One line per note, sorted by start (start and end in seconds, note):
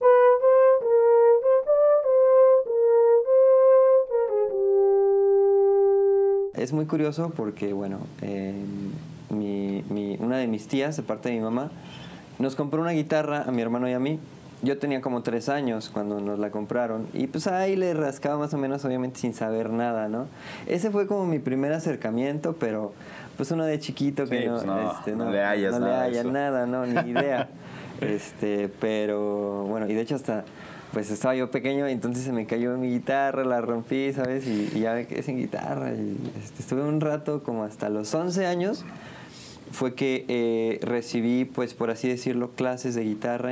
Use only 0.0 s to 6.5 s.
0.01 0.40 B4
0.40 0.81 C5
0.81 1.42 A#4
1.42 1.63 C5
1.65 2.03 D5
2.03 2.65 C5
2.65 3.24 A#4
3.24 4.06 C5
4.09 4.29 A#4
4.29 4.49 G#4
4.49 6.53 G4